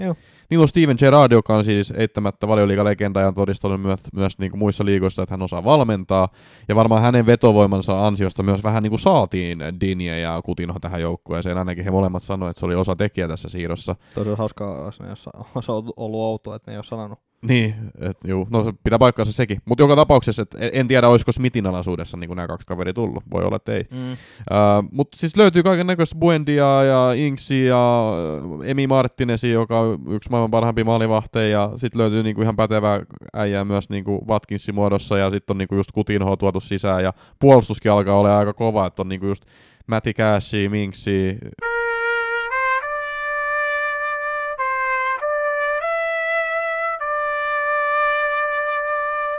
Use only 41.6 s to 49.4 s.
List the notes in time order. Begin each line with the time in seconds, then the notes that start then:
41.61 A#4
42.50 C5
42.81 D5
44.58 C5
45.20 D5
45.80 E5
46.99 D5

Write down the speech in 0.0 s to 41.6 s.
Joo. Niillä on Steven Gerrard, joka on siis eittämättä valioliigalegenda ja on todistanut myös, myös niinku muissa liigoissa, että hän osaa valmentaa. Ja varmaan hänen vetovoimansa ansiosta myös vähän niinku saatiin Dinje ja Kutinho tähän joukkueeseen. Ainakin he molemmat sanoivat, että se oli osa tekijä tässä siirrossa. Tosi hauskaa, jos ne olisi ollut outoa, että ne ei ole sanonut. Niin, et, juu, no se pitää paikkaansa sekin. Mutta joka tapauksessa, et en- tiedä, olisiko Smithin alaisuudessa niin nämä kaksi kaveria tullut. Voi olla, että ei. Mm. Uh, mutta siis löytyy kaiken näköistä Buendia ja Inksi ja Emi Martinesi, joka on yksi maailman parhaimpia maalivahteja. Ja sitten löytyy niinku ihan pätevää äijää myös niinku Watkinsin muodossa. Ja sitten on niinku just Kutinho tuotu sisään. Ja puolustuskin alkaa olla aika kova, että on niinku just Matti Cashi, Minksi,